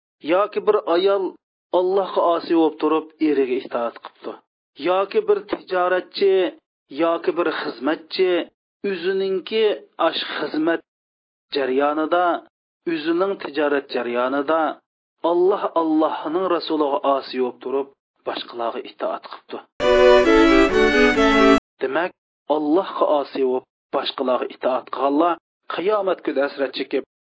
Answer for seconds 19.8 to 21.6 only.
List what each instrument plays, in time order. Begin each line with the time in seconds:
19.80 cello B3, viola F#4, violin B4 D5
20.24 cello C#4, viola E4, violin A4 E5
20.49 violin G4
20.70 viola A3, cello D4, violin F#4 F#5
20.91 viola B3, violin G#4
21.14 cello A3, viola C#4, violin A4 E5
21.38 violin G4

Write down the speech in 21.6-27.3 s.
Demak allohga osiy bo'lib boshqalarga itoat qilganlar qiyomat kuni hasrat chekib